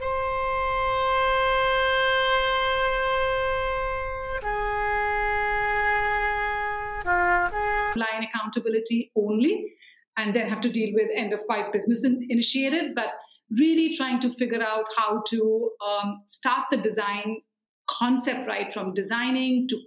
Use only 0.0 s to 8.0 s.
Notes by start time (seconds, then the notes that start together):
0.00 C5
4.42 G#4
7.04 F4
7.52 G#4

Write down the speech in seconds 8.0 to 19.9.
line accountability only, and then have to deal with end of pipe business in- initiatives. But really trying to figure out how to um, start the design concept right from designing to